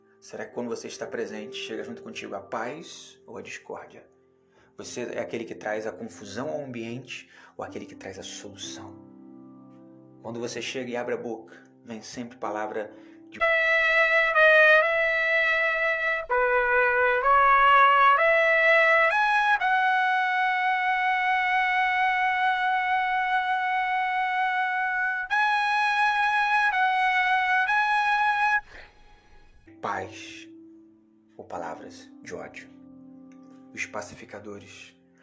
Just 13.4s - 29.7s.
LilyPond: \new Staff \with { instrumentName = "trumpet" } { \time 4/4 \tempo 4 = 126 e''2 dis''4 e''4~ | e''2 b'2 | cis''2 e''2 | gis''4 fis''2.~ |
fis''1~ | fis''1~ | fis''4 gis''2. | fis''2 gis''2 | }